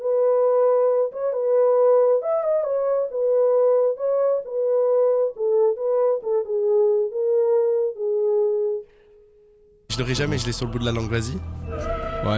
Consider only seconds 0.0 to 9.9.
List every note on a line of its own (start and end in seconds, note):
0.00 1.11 B4
1.12 1.33 C#5
1.33 2.21 B4
2.22 2.43 E5
2.43 2.63 D#5
2.63 3.08 C#5
3.11 3.96 B4
3.96 4.41 C#5
4.44 5.33 B4
5.36 5.76 A4
5.76 6.20 B4
6.22 6.45 A4
6.45 7.11 G#4
7.11 7.95 A#4
7.95 8.84 G#4